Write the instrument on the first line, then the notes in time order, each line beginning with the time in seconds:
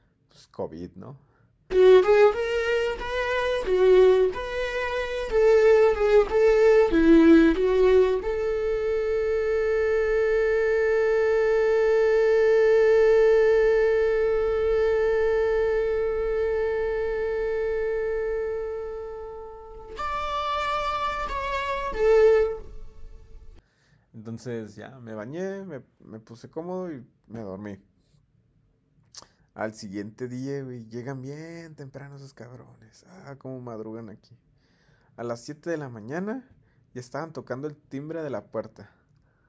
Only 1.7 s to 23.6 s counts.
viola
1.71 F#4
2.03 G#4
2.33 A#4
2.98 B4
3.65 F#4
4.33 B4
5.30 A4
5.94 G#4
6.29 A4
6.91 E4
7.55 F#4
8.22 A4
19.97 D5
21.28 C#5
21.93 A4